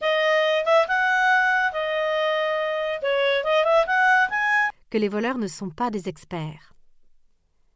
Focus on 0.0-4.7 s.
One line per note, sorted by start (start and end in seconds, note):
0.01 0.65 D#5
0.65 0.86 E5
0.87 1.72 F#5
1.72 3.00 D#5
3.02 3.43 C#5
3.43 3.64 D#5
3.64 3.85 E5
3.86 4.29 F#5
4.29 4.70 G#5